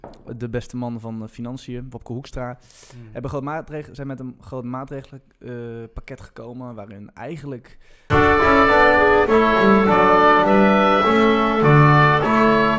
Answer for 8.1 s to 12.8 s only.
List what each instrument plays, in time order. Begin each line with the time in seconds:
8.10 double bass D4, trombone F#4, clarinet A4, oboe D5
8.39 double bass C#4, trombone E4
8.67 double bass B3, trombone D4
8.97 clarinet G#4
9.27 double bass A3, trombone E4, clarinet A4, oboe C#5
9.58 double bass G3
9.85 double bass F#3, trombone D4, oboe D5
10.41 double bass G3, clarinet B4, oboe E5
11.03 double bass A3, trombone C#4, clarinet A4
11.62 double bass D3, trombone F#4, oboe D5
12.21 double bass A3, trombone E4, oboe C#5